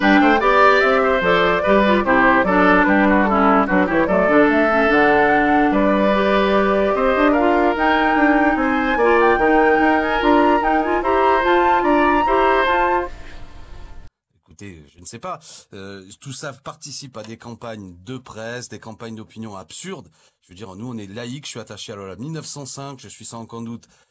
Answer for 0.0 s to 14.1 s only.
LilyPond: <<
  \new Staff \with { instrumentName = "flute" } { \time 4/4 \tempo 4 = 147 g''4 d''4 e''4 d''4~ | d''4 c''4 d''4 b'4 | a'4 b'8 cis''8 d''4 e''4 | fis''2 d''2~ |
d''4 dis''4 f''4 g''4~ | g''4 gis''4. g''4.~ | g''8 gis''8 ais''4 g''8 gis''8 ais''4 | a''4 ais''2 a''4 | }
  \new Staff \with { instrumentName = "oboe" } { \time 4/4 b'8 c''8 d''4. c''4. | b'4 g'4 a'4 g'8 fis'8 | e'4 fis'8 g'8 a'2~ | a'2 b'2~ |
b'4 c''4 ais'2~ | ais'4 c''4 d''4 ais'4~ | ais'2. c''4~ | c''4 d''4 c''2 | }
  \new Staff \with { instrumentName = "clarinet" } { \time 4/4 d'4 g'2 a'4 | g'8 f'8 e'4 d'2 | cis'4 d'8 e'8 a8 d'4 cis'8 | d'2. g'4~ |
g'2 f'4 dis'4~ | dis'2 f'4 dis'4~ | dis'4 f'4 dis'8 f'8 g'4 | f'2 g'4 f'4 | }
  \new Staff \with { instrumentName = "bassoon" } { \time 4/4 g8 a8 b4 c'4 f4 | g4 c4 fis4 g4~ | g4 fis8 e8 fis8 d8 a4 | d2 g2~ |
g4 c'8 d'4. dis'4 | d'4 c'4 ais4 dis4 | dis'4 d'4 dis'4 e'4 | f'4 d'4 e'4 f'4 | }
>>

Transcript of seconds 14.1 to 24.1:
écoutez, je ne sais pas. Euh, tout ça participe à des campagnes de presse, des campagnes d'opinion absurdes. Je veux dire, nous, on est laïcs. Je suis attaché à la loi 1905. Je suis sans aucun doute